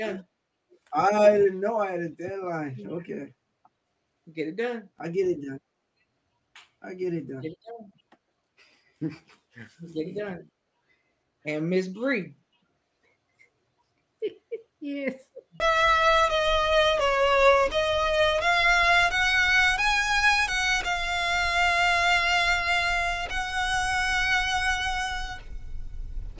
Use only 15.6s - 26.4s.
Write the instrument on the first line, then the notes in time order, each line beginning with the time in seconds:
violin
15.60 E5
16.29 D#5
16.99 C#5
17.71 D#5
18.41 F5
19.10 F#5
19.77 G#5
20.47 F#5
20.84 F5
23.29 F#5